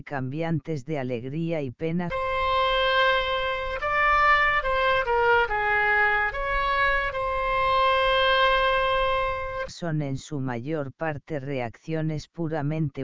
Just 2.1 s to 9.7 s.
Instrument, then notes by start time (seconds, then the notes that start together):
oboe
2.10 C5
3.81 D5
4.62 C5
5.05 A#4
5.48 G#4
6.33 C#5
7.12 C5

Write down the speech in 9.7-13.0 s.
son en su mayor parte reacciones puramente